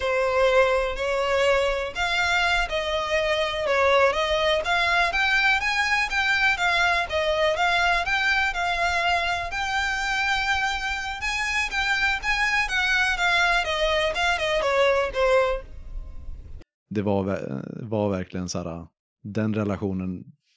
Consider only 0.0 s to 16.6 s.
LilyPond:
\new Staff \with { instrumentName = "violin" } { \time 4/4 \tempo 4 = 123 c''2 cis''2 | f''4. dis''2 cis''8~ | cis''8 dis''4 f''4 g''4 gis''8~ | gis''8 g''4 f''4 dis''4 f''8~ |
f''8 g''4 f''2 g''8~ | g''2. gis''4 | g''4 gis''4 fis''4 f''4 | dis''4 f''8 dis''8 cis''4 c''4 | }